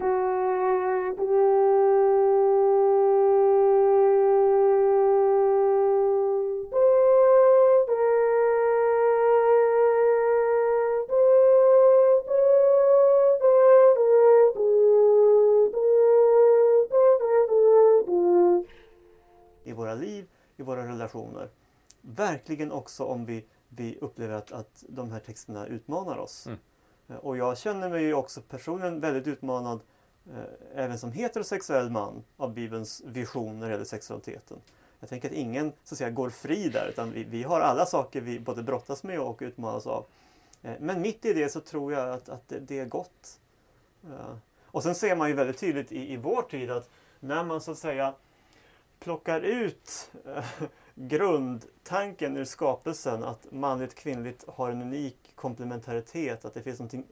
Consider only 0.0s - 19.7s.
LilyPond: \new Staff \with { instrumentName = "horn" } { \time 4/4 \tempo 4 = 103 fis'2 g'2~ | g'1~ | g'2.~ g'8 c''8~ | c''4. ais'2~ ais'8~ |
ais'2. c''4~ | c''4 cis''2 c''4 | ais'4 gis'2 ais'4~ | ais'4 c''8 ais'8 a'4 f'4 | }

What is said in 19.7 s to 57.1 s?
i våra liv, i våra relationer. Verkligen också om vi, vi upplever att, att de här texterna utmanar oss. Mm. Och jag känner mig ju också personligen väldigt utmanad eh, även som heterosexuell man av Bibelns vision när det gäller sexualiteten. Jag tänker att ingen så att säga, går fri där utan vi, vi har alla saker vi både brottas med och utmanas av. Eh, men mitt i det så tror jag att, att det, det är gott. Eh, och sen ser man ju väldigt tydligt i, i vår tid att när man så att säga plockar ut eh, grundtanken ur skapelsen att manligt och kvinnligt har en unik komplementaritet, att det finns något